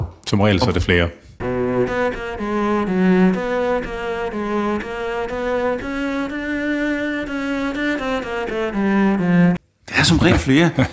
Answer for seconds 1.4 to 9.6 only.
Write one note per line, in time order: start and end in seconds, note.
1.40 1.87 B2
1.87 2.12 B3
2.14 2.38 A#3
2.38 2.87 G#3
2.87 3.34 F#3
3.34 3.83 B3
3.84 4.31 A#3
4.31 4.80 G#3
4.81 5.29 A#3
5.29 5.78 B3
5.81 6.29 C#4
6.29 7.27 D4
7.27 7.75 C#4
7.75 7.98 D4
7.98 8.22 C4
8.22 8.47 A#3
8.49 8.73 A3
8.73 9.18 G3
9.18 9.55 F3